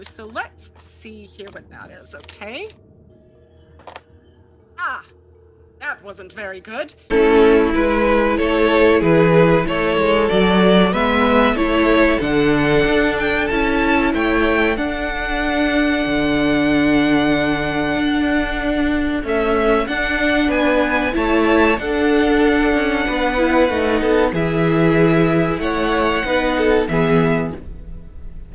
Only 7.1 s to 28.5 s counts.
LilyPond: <<
  \new Staff \with { instrumentName = "violin" } { \time 4/4 \tempo 4 = 94 a'4 b'4 cis''4 b'4 | cis''4 d''4 e''4 cis''4 | fis''4. g''8 a''4 g''4 | fis''1~ |
fis''2. e''4 | fis''4 gis''4 a''4 fis''4~ | fis''2. e''4~ | e''4 fis''2 e''4 | }
  \new Staff \with { instrumentName = "violin" } { \time 4/4 e'2 a'4 gis'4 | a'2 b'4 a'4~ | a'2. cis''4 | a'1~ |
a'1~ | a'4 b'4 cis''4 a'4~ | a'4 b'4. a'8 gis'4~ | gis'4 cis''4 b'8 a'8 gis'4 | }
  \new Staff \with { instrumentName = "viola" } { \time 4/4 cis'4 e'2.~ | e'4 fis'4 b4 e'4 | d'2 e'2 | d'1~ |
d'2. a4 | d'2 e'4 d'4~ | d'4. e'8 dis'4 e'4~ | e'2 dis'4 b4 | }
  \new Staff \with { instrumentName = "cello" } { \time 4/4 a4 gis4 a4 e4 | a8 gis8 fis4 gis4 a4 | d4 d'4 cis'4 a4 | d'2 d2~ |
d4 d'2 cis'4 | d'4 b4 a4 d'4~ | d'8 cis'8 b4 a8 b8 e4~ | e4 a4 b4 e4 | }
>>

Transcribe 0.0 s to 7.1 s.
So let's see here what that is. Okay. Ah, that wasn't very good.